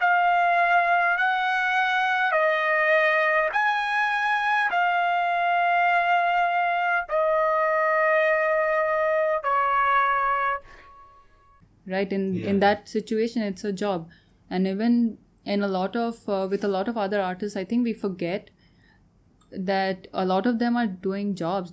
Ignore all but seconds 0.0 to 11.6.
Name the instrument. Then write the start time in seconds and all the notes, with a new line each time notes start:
trumpet
0.00 F5
1.17 F#5
2.32 D#5
3.52 G#5
4.70 F5
7.08 D#5
9.43 C#5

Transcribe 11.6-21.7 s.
right? In in that situation it's a job. And even in a lot of uh, with a lot of other artists i think we forget that a lot of them are doing jobs.